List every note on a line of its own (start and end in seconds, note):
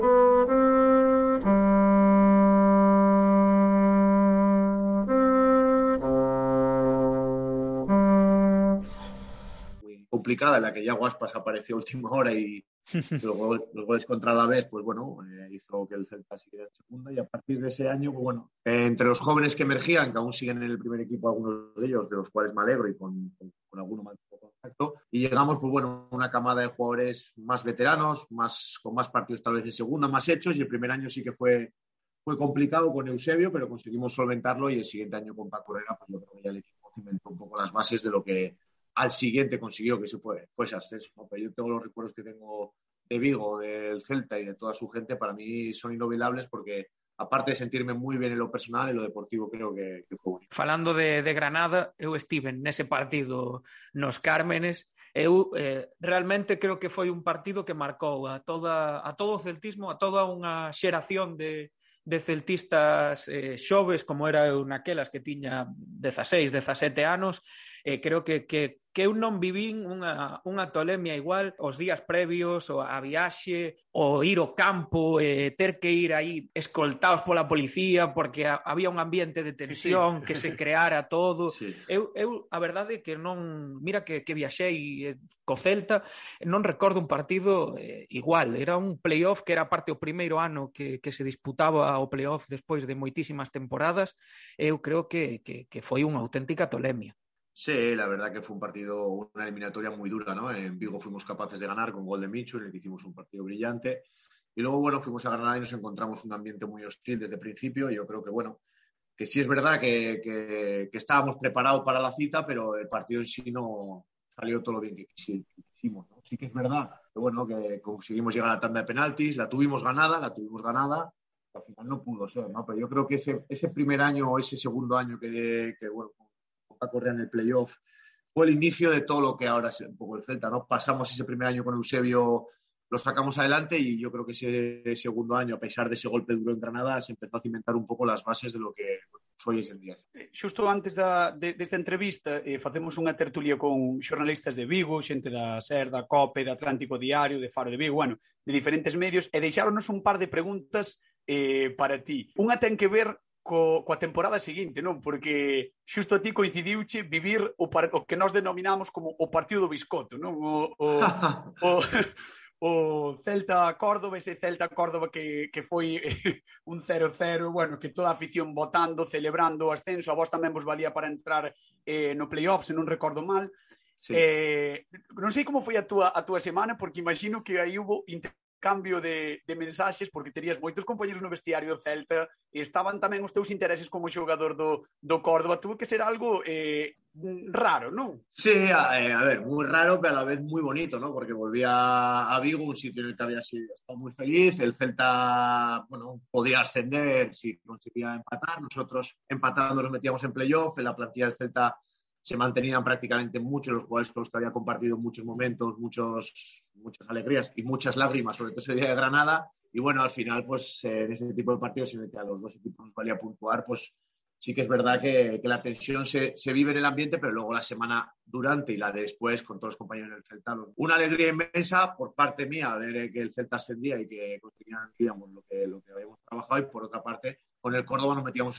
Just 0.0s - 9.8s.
0.00 0.46 B3
0.46 1.38 C4
1.44 5.06 G3
5.06 5.98 C4
6.00 7.84 C3
7.87 8.79 G3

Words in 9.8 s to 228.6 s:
muy complicada, en la que ya Guaspas apareció a última hora y los, goles, los goles contra la vez, pues bueno, eh, hizo que el Celta siguiera en segunda y a partir de ese año, pues bueno, eh, entre los jóvenes que emergían, que aún siguen en el primer equipo, algunos de ellos, de los cuales me alegro y con, con, con alguno más contacto, y llegamos, pues bueno, una camada de jugadores más veteranos, más, con más partidos tal vez de segunda, más hechos, y el primer año sí que fue fue complicado con Eusebio, pero conseguimos solventarlo y el siguiente año con Paco Herrera, pues yo creo que ya el equipo cimentó un poco las bases de lo que al siguiente consiguió que se fue, fuese ascenso. ¿no? Pero yo tengo los recuerdos que tengo de Vigo, del Celta y de toda su gente, para mí son inolvidables porque aparte de sentirme moi ben en lo personal, en lo deportivo creo que, que foi bonito. Falando de, de Granada, eu estive nese partido nos Cármenes, eu eh, realmente creo que foi un partido que marcou a, toda, a todo o celtismo, a toda unha xeración de, de celtistas eh, xoves, como era eu naquelas que tiña 16, 17 anos, eh, creo que, que que eu non vivín unha, unha tolemia igual os días previos, ou a viaxe, ou ir ao campo, e ter que ir aí escoltados pola policía, porque a, había un ambiente de tensión sí. que se creara todo. Sí. Eu, eu, a verdade, que non... Mira que, que viaxei eh, co Celta, non recordo un partido eh, igual. Era un playoff que era parte o primeiro ano que, que se disputaba o playoff despois de moitísimas temporadas. Eu creo que, que, que foi unha auténtica tolemia. Sí, la verdad que fue un partido, una eliminatoria muy dura, ¿no? En Vigo fuimos capaces de ganar con gol de Michu, en el que hicimos un partido brillante. Y luego, bueno, fuimos a Granada y nos encontramos un ambiente muy hostil desde el principio. Yo creo que, bueno, que sí es verdad que, que, que estábamos preparados para la cita, pero el partido en sí no salió todo lo bien que quisimos. ¿no? Sí que es verdad que, bueno, que conseguimos llegar a la tanda de penaltis, la tuvimos ganada, la tuvimos ganada, al final no pudo ser, ¿no? Pero yo creo que ese, ese primer año o ese segundo año que, que bueno, a Correa en el playoff, fue el inicio de todo lo que ahora es un poco el Celta, ¿no? Pasamos ese primer año con Eusebio, lo sacamos adelante y yo creo que ese segundo año, a pesar de ese golpe duro en Granada, se empezó a cimentar un pouco las bases de lo que soy ese día. Eh, xusto antes da, de, desta entrevista eh, facemos unha tertulia con xornalistas de Vigo, xente da SER, da COPE, da Atlántico Diario, de Faro de Vigo, bueno, de diferentes medios, e deixáronos un par de preguntas eh, para ti. Unha ten que ver co, coa temporada seguinte, non? Porque xusto a ti coincidiuche vivir o, par, o que nós denominamos como o partido do biscoto, non? O, o, o, o Celta Córdoba, ese Celta Córdoba que, que foi un 0-0, bueno, que toda a afición votando, celebrando o ascenso, a vos tamén vos valía para entrar eh, no playoff, se non recordo mal. Sí. Eh, non sei como foi a túa, a túa semana, porque imagino que aí hubo cambio de, de mensaxes porque terías moitos compañeros no vestiario do Celta e estaban tamén os teus intereses como xogador do, do Córdoba. Tuvo que ser algo eh, raro, non? Sí, a, eh, a ver, moi raro, pero a la vez moi bonito, ¿no? Porque volví a, a Vigo, un sitio en el que había sido, estado moi feliz. El Celta, bueno, podía ascender si conseguía empatar. Nosotros empatando nos metíamos en playoff. En la plantilla del Celta se mantenían prácticamente muchos los jugadores con los que había compartido muchos momentos, muchos, muchas alegrías y muchas lágrimas, sobre todo ese día de Granada. Y bueno, al final, pues en ese tipo de partidos en el que a los dos equipos nos valía puntuar, pues sí que es verdad que, la tensión se, se, vive en el ambiente, pero luego la semana durante y la de después con todos los compañeros del Celta. Una alegría inmensa por parte mía ver que el Celta ascendía y que conseguían digamos, lo, que, lo que habíamos trabajado y por otra parte con el Córdoba nos metíamos